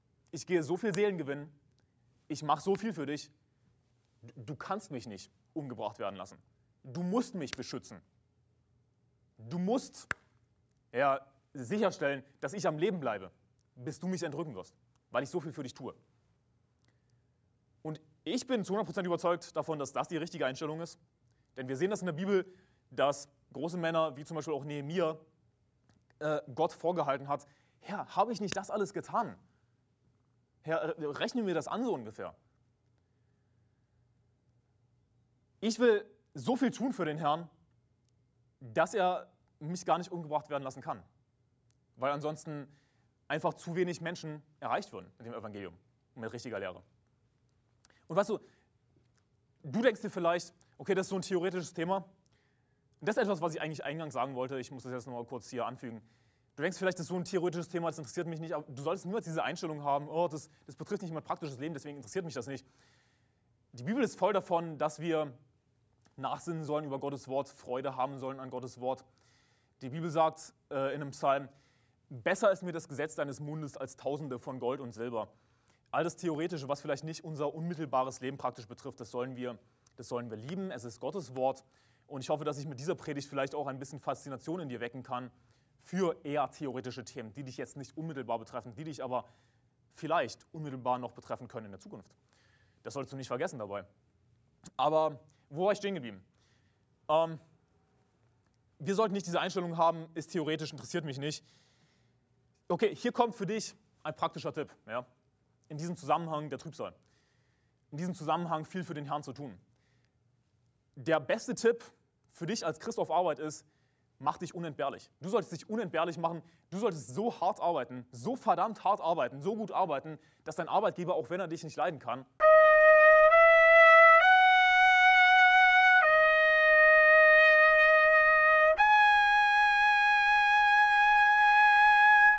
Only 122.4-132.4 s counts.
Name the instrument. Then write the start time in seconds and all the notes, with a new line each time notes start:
trumpet
122.40 D#5
123.30 E5
124.20 F#5
126.02 D#5
128.77 G#5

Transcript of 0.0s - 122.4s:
ich gehe so viel Seelen gewinnen, ich mache so viel für dich, du kannst mich nicht umgebracht werden lassen. Du musst mich beschützen. Du musst ja, sicherstellen, dass ich am Leben bleibe, bis du mich entrücken wirst, weil ich so viel für dich tue. Und ich bin zu 100% überzeugt davon, dass das die richtige Einstellung ist. Denn wir sehen das in der Bibel, dass große Männer, wie zum Beispiel auch Nehemiah, äh, Gott vorgehalten hat, Herr, habe ich nicht das alles getan? Herr, äh, rechne mir das an so ungefähr. Ich will so viel tun für den Herrn, dass er mich gar nicht umgebracht werden lassen kann. Weil ansonsten einfach zu wenig Menschen erreicht würden mit dem Evangelium und mit richtiger Lehre. Und weißt du, du denkst dir vielleicht, okay, das ist so ein theoretisches Thema. Und das ist etwas, was ich eigentlich eingangs sagen wollte. Ich muss das jetzt nochmal kurz hier anfügen. Du denkst vielleicht, das ist so ein theoretisches Thema, das interessiert mich nicht, aber du solltest niemals diese Einstellung haben, oh, das, das betrifft nicht mein praktisches Leben, deswegen interessiert mich das nicht. Die Bibel ist voll davon, dass wir nachsinnen sollen über Gottes Wort, Freude haben sollen an Gottes Wort. Die Bibel sagt äh, in einem Psalm, besser ist mir das Gesetz deines Mundes als Tausende von Gold und Silber all das Theoretische, was vielleicht nicht unser unmittelbares Leben praktisch betrifft, das sollen wir, das sollen wir lieben. Es ist Gottes Wort. Und ich hoffe, dass ich mit dieser Predigt vielleicht auch ein bisschen Faszination in dir wecken kann für eher theoretische Themen, die dich jetzt nicht unmittelbar betreffen, die dich aber vielleicht unmittelbar noch betreffen können in der Zukunft. Das sollst du nicht vergessen dabei. Aber wo war ich stehen geblieben? Ähm, wir sollten nicht diese Einstellung haben, ist theoretisch, interessiert mich nicht. Okay, hier kommt für dich ein praktischer Tipp. Ja? In diesem Zusammenhang der Trübsal. In diesem Zusammenhang viel für den Herrn zu tun. Der beste Tipp für dich als Christ auf Arbeit ist, mach dich unentbehrlich. Du solltest dich unentbehrlich machen. Du solltest so hart arbeiten, so verdammt hart arbeiten, so gut arbeiten, dass dein Arbeitgeber, auch wenn er dich nicht leiden kann,